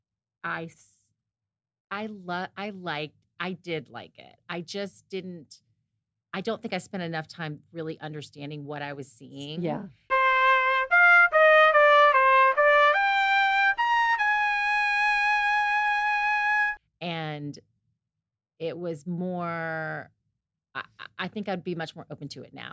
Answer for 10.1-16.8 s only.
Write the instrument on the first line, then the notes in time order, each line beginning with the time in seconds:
trumpet
10.10 C5
10.90 F5
11.32 D#5
11.72 D5
12.13 C5
12.56 D5
12.93 G5
13.77 A#5
14.18 G#5